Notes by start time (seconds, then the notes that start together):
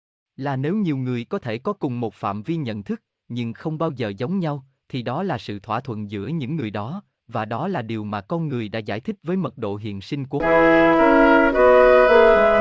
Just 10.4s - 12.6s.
10.40 E3 E4 G#4 E5
10.98 C#4 A#4
11.51 B3 F#4 B4 D#5
12.07 A#3 G#4 E5
12.35 G#3